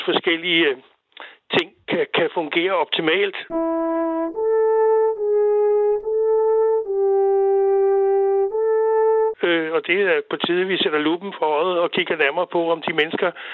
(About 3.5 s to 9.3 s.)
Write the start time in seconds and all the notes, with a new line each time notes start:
3.50 E4
4.34 A4
5.16 G#4
6.02 A4
6.85 G4
8.50 A4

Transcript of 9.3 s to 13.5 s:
øh, og det er på tide, vi sætter lupen for øjet og kigger nærmere på, om de mennesker